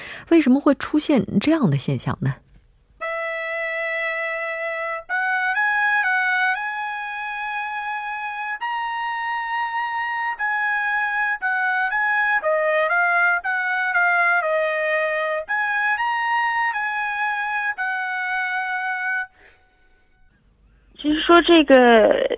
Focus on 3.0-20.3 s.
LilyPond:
\new Staff \with { instrumentName = "trumpet" } { \time 4/4 \tempo 4 = 118 e''1 | fis''4 gis''4 fis''4 gis''4~ | gis''2. ais''4~ | ais''2~ ais''8 gis''4.~ |
gis''8 fis''4 gis''4 dis''4 f''8~ | f''8 fis''4 f''4 dis''4.~ | dis''8 gis''4 ais''4. gis''4~ | gis''4 fis''2. | }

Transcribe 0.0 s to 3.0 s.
为什么会出现这样的现象呢？